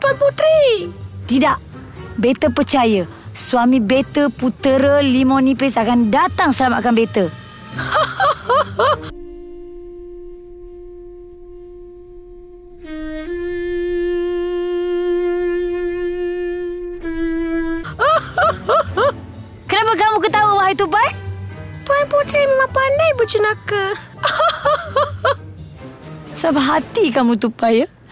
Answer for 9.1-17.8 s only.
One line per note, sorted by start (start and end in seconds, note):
9.10 12.84 F4
12.84 13.26 D#4
13.26 17.01 F4
17.02 17.83 E4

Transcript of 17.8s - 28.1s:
Kenapa kamu ketawa, wahai tupai? Tuan Puteri memang pandai berjenaka. Sabar hati kamu tupai ya.